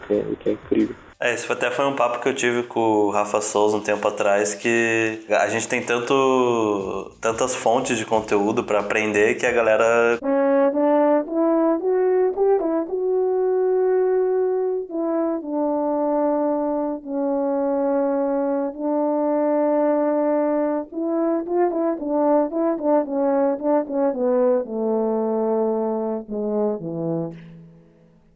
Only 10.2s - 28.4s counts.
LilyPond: \new Staff \with { instrumentName = "horn" } { \time 4/4 \tempo 4 = 112 cis'4 d'4 e'4 fis'4 | g'8 e'8 fis'2.~ | fis'8. e'4 d'2~ d'16~ | d'8. cis'2.~ cis'16 |
d'1 | e'4 f'8 e'8 d'4 e'8 d'8 | cis'4 d'8 cis'8 b4 a4~ | a2 gis4 e4 | }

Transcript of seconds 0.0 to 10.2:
Que é, que é incrível. É, isso até foi um papo que eu tive com o Rafa Souza um tempo atrás, que a gente tem tanto tantas fontes de conteúdo para aprender que a galera